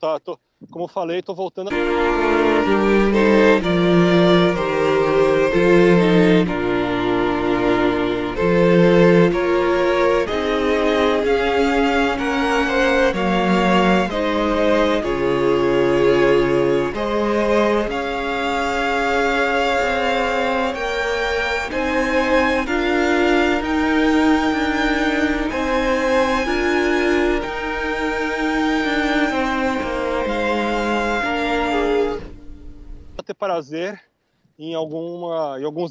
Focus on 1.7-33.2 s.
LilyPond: <<
  \new Staff \with { instrumentName = "violin" } { \time 4/4 \tempo 4 = 63 ais'4. c''8 d''4 c''4~ | c''4 ais'2 c''4 | cis''4 dis''4 f''4 fis''4 | f''4 dis''4 cis''2 |
dis''4 f''2. | g''4 gis''4 f''4 g''4~ | g''4 gis''2 g''4~ | g''2 f''2 | }
  \new Staff \with { instrumentName = "violin" } { \time 4/4 f'4 g'8 a'8 ais'2 | a'4 f'2 a'4 | ais'4 gis'2 ais'8 c''8 | cis''4 c''4 gis'2 |
c''4 cis''2.~ | cis''4 c''4 ais'2~ | ais'4 c''4 ais'2~ | ais'4 c''2 ais'8 gis'8 | }
  \new Staff \with { instrumentName = "viola" } { \time 4/4 d'4. dis'8 f'4 g'4 | f'8 dis'8 d'2 f'4~ | f'4 dis'4 cis'2 | ais4 dis'4 f'2 |
gis'1 | ais'4 dis'4 f'4 dis'4~ | dis'2 f'4 dis'4~ | dis'2. d'4 | }
  \new Staff \with { instrumentName = "cello" } { \time 4/4 ais8 a8 g4 f4 dis4 | f4 ais,2 f4 | ais4 c'4 cis'4 ais4 | fis4 gis4 cis2 |
gis4 cis'2 c'4 | ais4 c'4 d'4 dis'4 | d'4 c'4 d'4 dis'4~ | dis'8 d'8 c'8 ais8 gis4 ais4 | }
>>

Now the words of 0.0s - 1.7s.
tá? Tô, como eu falei, tô voltando